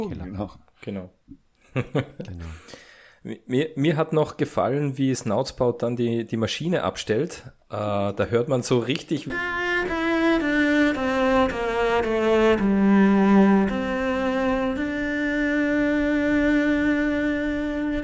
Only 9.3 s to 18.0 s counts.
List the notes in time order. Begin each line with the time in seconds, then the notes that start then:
9.30 F4
9.88 E4
10.40 D4
10.95 C4
11.50 A#3
12.03 A3
12.59 G3
13.69 C4
14.76 D4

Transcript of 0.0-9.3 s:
unten genau. genau genau. Mir, mir hat noch gefallen, wie Snoutspout dann die, die Maschine abstellt. Äh, da hört man so richtig,